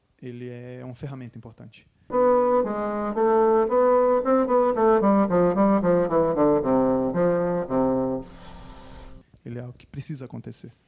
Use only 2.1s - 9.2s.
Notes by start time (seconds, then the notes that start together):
2.10 B3
2.63 G#3
3.14 A3
3.68 B3
4.24 C4
4.46 B3
4.75 A3
5.00 G3
5.29 F3
5.54 G3
5.81 F3
6.08 E3
6.34 D3
6.61 C3
7.12 F3
7.67 C3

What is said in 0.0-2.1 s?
ele é uma ferramenta importante.